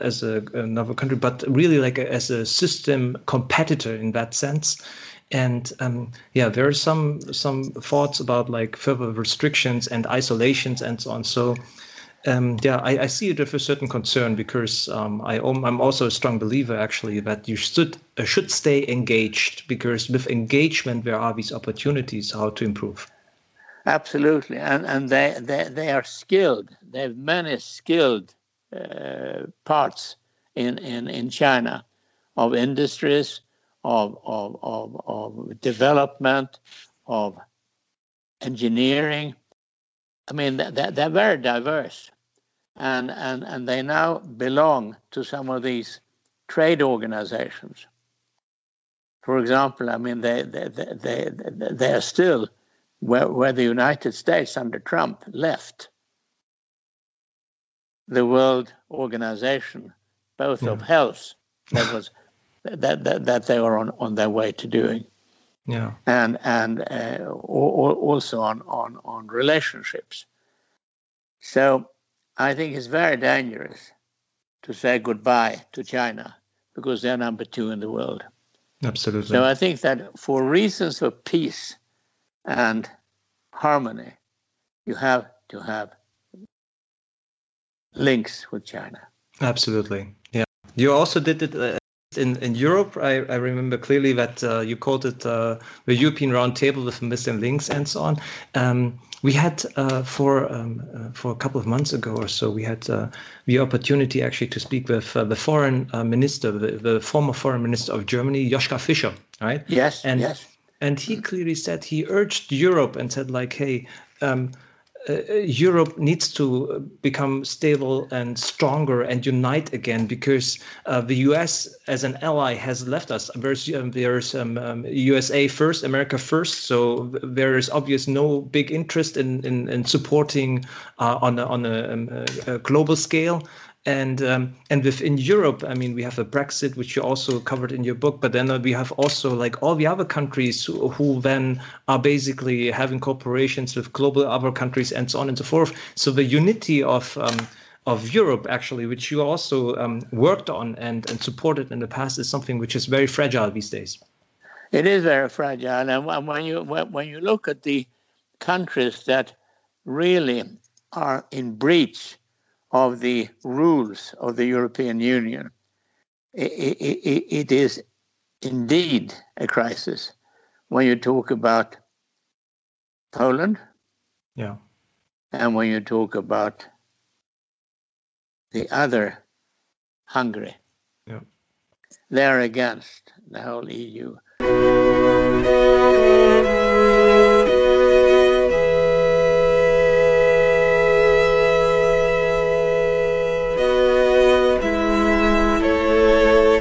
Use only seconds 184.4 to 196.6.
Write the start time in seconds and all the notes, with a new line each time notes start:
184.40 B2 D#4 F#4 B4
185.42 B3 F#4 B4 D#5
185.94 A3
186.43 G#3 G#4 E5
187.45 B3 F#4 D#5
188.50 E3 G#4 E5
193.56 B3 F#4 D#5
194.61 G#3 E4 E5
195.59 A3 A4 C#5